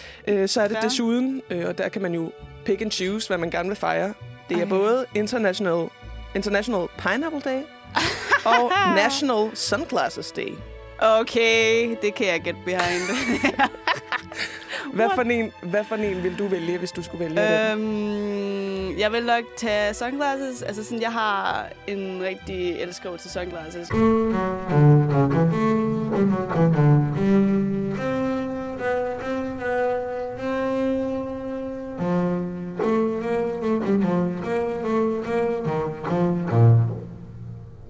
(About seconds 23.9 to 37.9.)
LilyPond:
\new Staff \with { instrumentName = "double bass" } { \time 4/4 \tempo 4 = 148 a4 fis4 d4 cis8 e8 | a4. g8 fis8 e8 d4 | g2 c'2 | b4 c'4 b2 |
c'1 | f2 a4 ais4 | a8 g8 f4 ais4 a4 | ais4 dis4 f4 ais,4 | }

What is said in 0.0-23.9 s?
Øh, så er det Fair. desuden, øh, og der kan man jo pick and choose, hvad man gerne vil fejre. Det er Ej. både International, International Pineapple Day og National Sunglasses Day. Okay, det kan jeg get behind. Hvad for, en, hvad for en vil du vælge, hvis du skulle vælge den? øhm, jeg vil nok tage sunglasses. Altså sådan, jeg har en rigtig elsker til sunglasses.